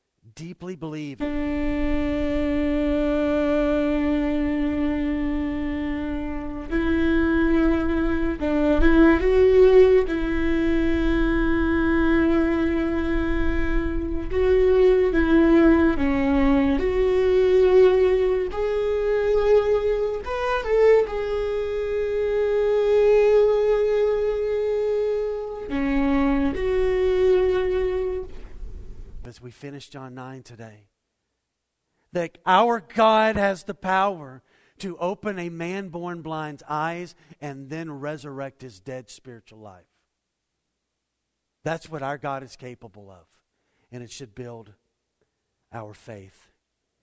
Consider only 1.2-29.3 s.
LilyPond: \new Staff \with { instrumentName = "viola" } { \time 4/4 \tempo 4 = 71 d'1~ | d'2~ d'8 e'4.~ | e'8 d'8 e'8 fis'4 e'4.~ | e'2.~ e'8 fis'8~ |
fis'8 e'4 cis'4 fis'4.~ | fis'8 gis'2 b'8 a'8 gis'8~ | gis'1~ | gis'4 cis'4 fis'2 | }